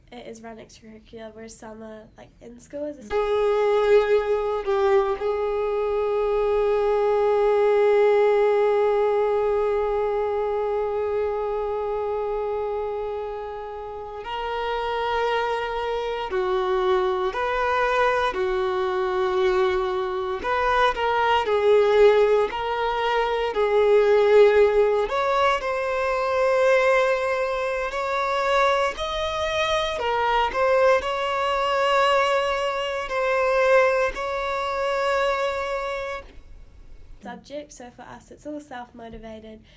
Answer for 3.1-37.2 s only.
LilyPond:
\new Staff \with { instrumentName = "violin" } { \time 4/4 \tempo 4 = 58 gis'4. g'8 gis'2~ | gis'1~ | gis'2~ gis'8. ais'4~ ais'16~ | ais'8. fis'4 b'4 fis'4~ fis'16~ |
fis'8. b'8 ais'8 gis'4 ais'4 gis'16~ | gis'4~ gis'16 cis''8 c''2~ c''16 | cis''4 dis''4 ais'8 c''8 cis''4~ | cis''4 c''4 cis''2 | }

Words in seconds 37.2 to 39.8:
subject. So for us, it's all self motivated